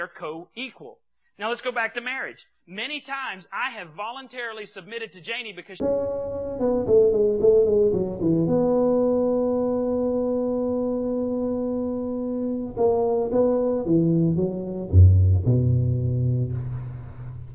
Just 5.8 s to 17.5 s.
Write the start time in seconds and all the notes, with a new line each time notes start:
5.80 C#4
6.59 B3
6.86 A3
7.12 G#3
7.40 A3
7.65 G#3
7.92 F#3
8.20 E3
8.47 B3
12.77 A#3
13.31 B3
13.85 E3
14.35 F#3
14.91 F#2
15.45 B2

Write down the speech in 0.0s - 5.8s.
are co-equal. Now let's go back to marriage. Many times I have voluntarily submitted to Janie because